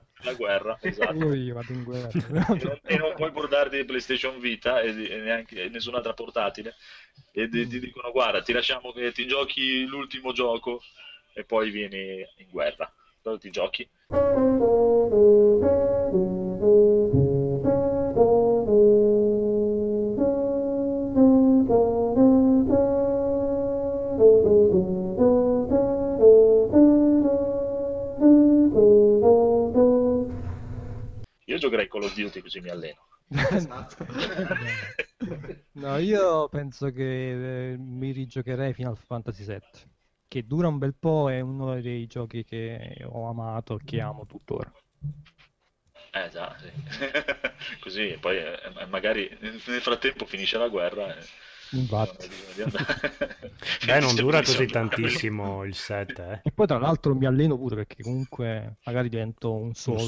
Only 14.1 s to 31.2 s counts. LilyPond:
\new Staff \with { instrumentName = "tuba" } { \time 4/4 \tempo 4 = 119 cis'8 c'8 ais4 gis4 cis'4 | fis4 gis4 cis4 cis'4 | ais4 gis2. | cis'2 c'4 ais4 |
c'4 cis'2. | a8 gis8 fis4 b4 cis'4 | a4 d'4 cis'2 | d'4 gis4 ais4 b4 | }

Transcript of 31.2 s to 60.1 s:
Io giocherei Call of Duty così mi alleno. Esatto. No, io penso che eh, mi rigiocherei Final Fantasy VII, che dura un bel po', è uno dei giochi che ho amato e che amo tuttora. Eh già, sì. così poi eh, magari nel frattempo finisce la guerra. E... Infatti. Beh, non dura così tantissimo il set, eh. E poi tra l'altro mi alleno pure perché comunque magari divento un soldi.